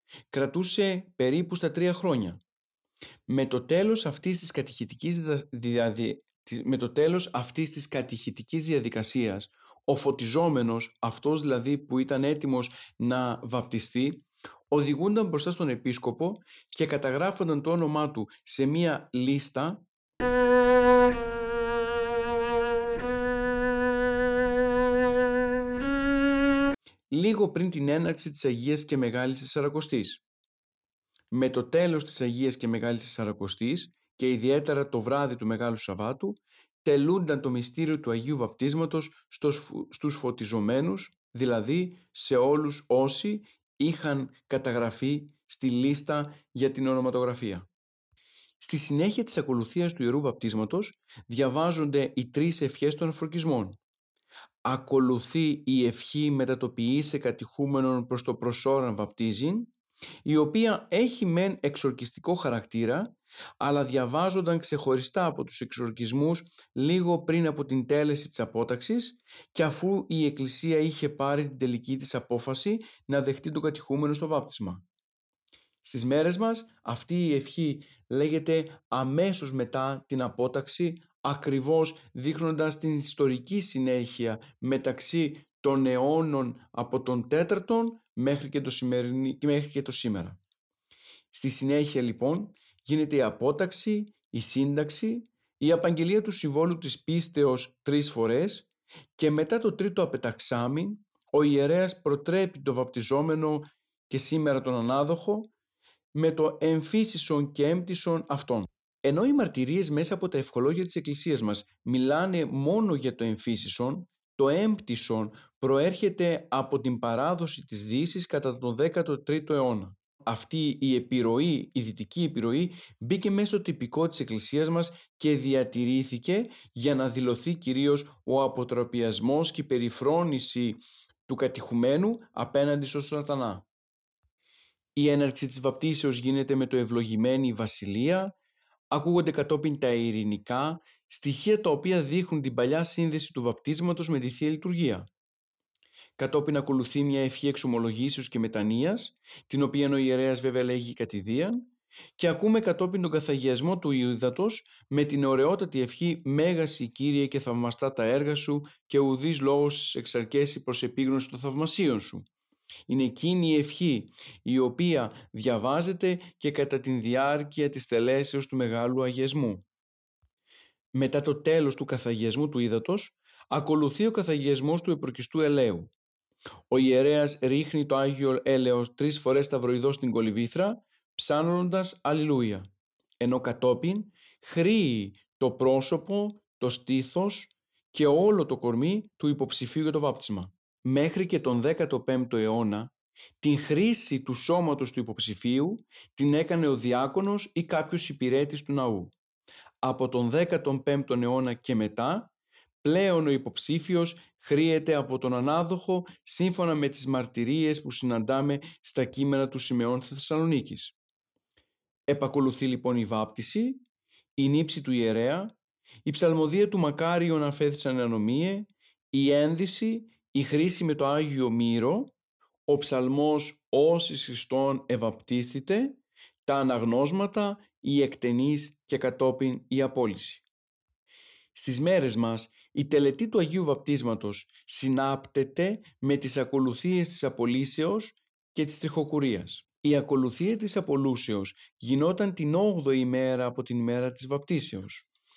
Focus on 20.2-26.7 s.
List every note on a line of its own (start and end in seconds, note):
20.20 21.12 B3
21.12 23.00 A#3
23.00 25.80 B3
25.80 26.74 C#4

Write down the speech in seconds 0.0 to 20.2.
κρατούσε περίπου στα τρία χρόνια. Με το τέλος αυτής της κατηχητικής, με το τέλος αυτής της κατηχητικής διαδικασίας, ο φωτιζόμενος, αυτός δηλαδή που ήταν έτοιμος να βαπτιστεί, οδηγούνταν μπροστά στον επίσκοπο και καταγράφονταν το όνομά του σε μία λίστα